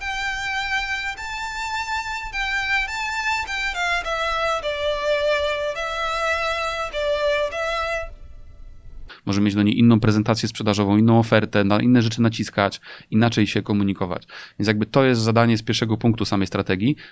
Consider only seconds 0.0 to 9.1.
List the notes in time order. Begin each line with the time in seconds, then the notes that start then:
0.00 G5
1.17 A5
2.32 G5
2.87 A5
3.47 G5
3.74 F5
4.04 E5
4.62 D5
5.75 E5
6.92 D5
7.51 E5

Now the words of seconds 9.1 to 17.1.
może mieć do niej inną prezentację sprzedażową, inną ofertę, na inne rzeczy naciskać, inaczej się komunikować. Więc jakby to jest zadanie z pierwszego punktu samej strategii,